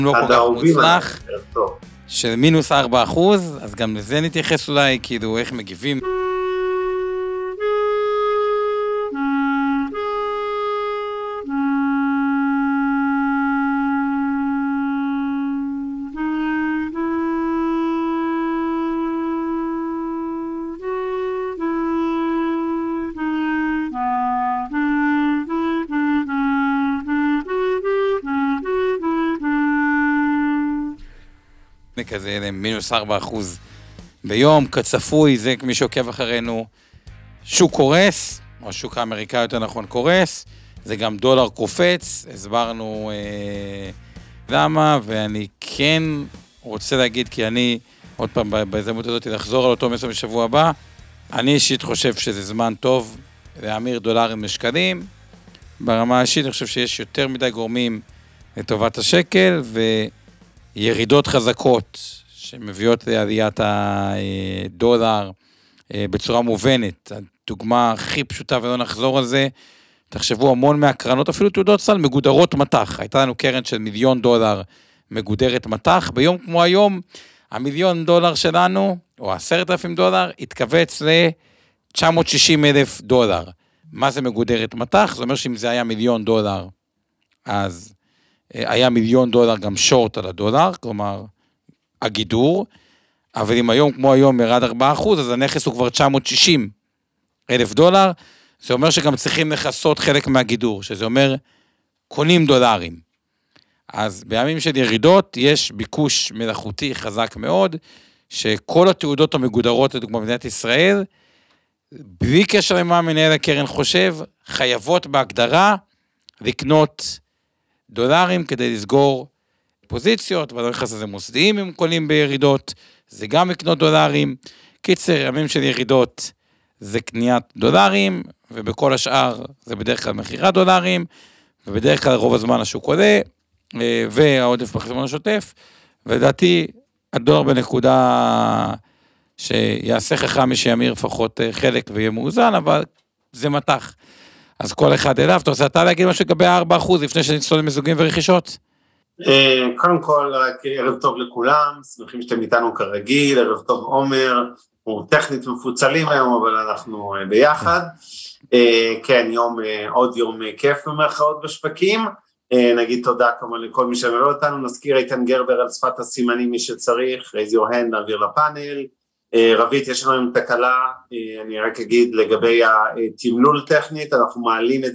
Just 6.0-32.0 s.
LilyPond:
\new Staff \with { instrumentName = "clarinet" } { \time 4/4 \tempo 4 = 77 fis'2 gis'2 | cis'4 gis'2 cis'4~ | cis'1~ | cis'4 dis'4 e'2~ |
e'2. fis'4 | e'2 dis'4 b4 | d'4 e'8 d'8 cis'4 d'8 fis'8 | g'8 cis'8 fis'8 e'8 d'2 | }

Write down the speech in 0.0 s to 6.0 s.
לא כל כך מוצלח, של מינוס 4 אחוז, אז גם לזה נתייחס אולי, כאילו איך מגיבים